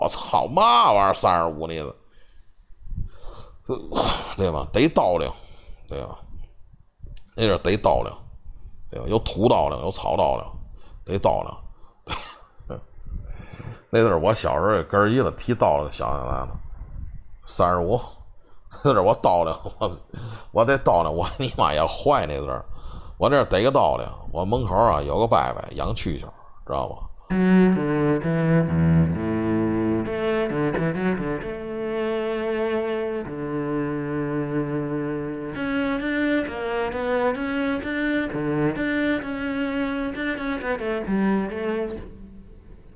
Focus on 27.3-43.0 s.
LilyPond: \new Staff \with { instrumentName = "cello" } { \time 4/4 \tempo 4 = 131 fis4 d4 e4 e,4 | a,2 a4 d8 e8 | fis8 d8 a2.~ | a4 d2.~ |
d2 cis'4 d'4 | ais4 b4 cis'4 d'4 | d4 d'4 cis'2 | d'8 cis'8 b8 a8 g4 a4 | }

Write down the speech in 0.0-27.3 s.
我操，嘛玩意儿？三十五呢？对吧？得刀量，对吧？那阵得刀量，对吧？有土刀量，有草刀量，得刀量。那阵我小时候也根儿一了，提刀量想起来了，三十五。那阵我刀量，我我得刀量，我你妈也坏那阵我那逮个刀量，我门口啊有个伯伯养蛐蛐，知道吧？